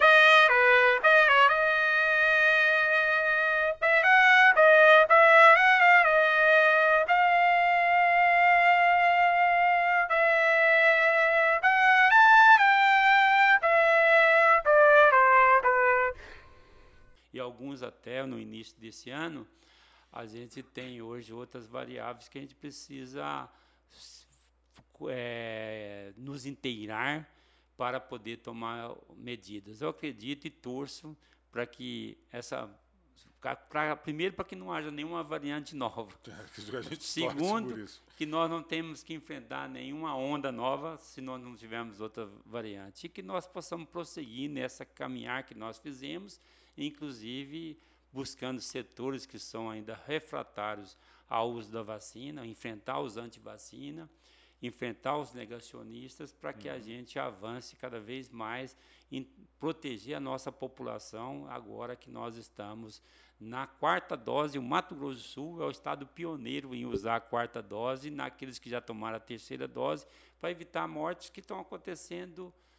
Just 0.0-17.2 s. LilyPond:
\new Staff \with { instrumentName = "trumpet" } { \time 4/4 \tempo 4 = 119 dis''4 b'4 dis''8 cis''8 dis''4~ | dis''2.~ dis''8 e''8 | fis''4 dis''4 e''4 fis''8 f''8 | dis''2 f''2~ |
f''1 | e''2. fis''4 | a''4 g''2 e''4~ | e''4 d''4 c''4 b'4 | }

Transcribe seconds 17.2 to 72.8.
e alguns até no início desse ano a gente tem hoje outras variáveis que a gente precisa é, nos inteirar para poder tomar medidas. Eu acredito e torço para que essa Pra, primeiro, para que não haja nenhuma variante nova. É, Segundo, que nós não temos que enfrentar nenhuma onda nova se nós não tivermos outra variante. E que nós possamos prosseguir nessa caminhar que nós fizemos, inclusive buscando setores que são ainda refratários ao uso da vacina, enfrentar os anti-vacina, enfrentar os negacionistas para que uhum. a gente avance cada vez mais em proteger a nossa população agora que nós estamos na quarta dose. O Mato Grosso do Sul é o estado pioneiro em usar a quarta dose, naqueles que já tomaram a terceira dose, para evitar mortes que estão acontecendo